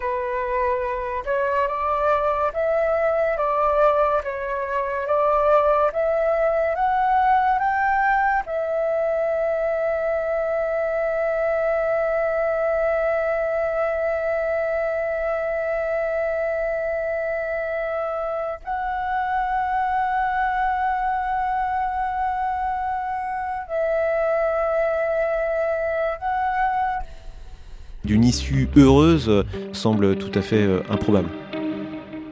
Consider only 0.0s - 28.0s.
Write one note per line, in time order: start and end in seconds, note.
0.00 1.24 B4
1.25 1.67 C#5
1.67 2.52 D5
2.53 3.37 E5
3.37 4.21 D5
4.23 5.06 C#5
5.06 5.91 D5
5.92 6.75 E5
6.75 7.58 F#5
7.58 8.43 G5
8.45 18.60 E5
18.63 23.67 F#5
23.67 26.18 E5
26.18 27.02 F#5